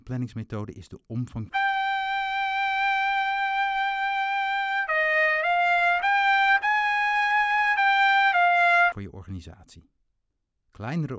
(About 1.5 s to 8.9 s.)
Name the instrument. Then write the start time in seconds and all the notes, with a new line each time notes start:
trumpet
1.53 G5
4.88 D#5
5.42 F5
6.01 G5
6.61 G#5
7.76 G5
8.33 F5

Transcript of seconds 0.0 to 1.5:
planningsmethode is de omvang